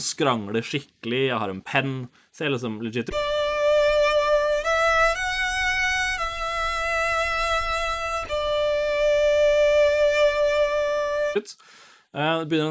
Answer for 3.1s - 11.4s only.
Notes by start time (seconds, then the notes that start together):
3.11 D5
4.64 E5
5.15 F#5
6.18 E5
8.28 D5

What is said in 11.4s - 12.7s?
ut. Eh, Det begynner